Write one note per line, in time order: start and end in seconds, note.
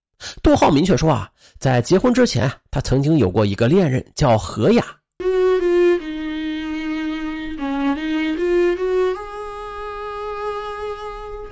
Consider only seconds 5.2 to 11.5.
5.20 5.59 F#4
5.59 5.99 F4
5.99 7.57 D#4
7.58 7.96 C#4
7.96 8.35 D#4
8.37 8.76 F4
8.76 9.14 F#4
9.14 11.51 G#4